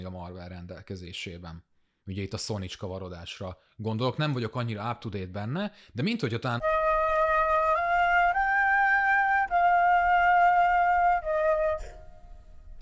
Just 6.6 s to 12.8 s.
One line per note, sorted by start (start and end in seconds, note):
6.60 7.75 D#5
7.75 8.33 F5
8.33 9.48 G5
9.49 11.22 F5
11.22 11.79 D#5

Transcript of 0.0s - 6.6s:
a Marvel rendelkezésében? Ugye itt a Sonic kavarodásra gondolok, nem vagyok annyira up-to-date benne, de mint hogyha talán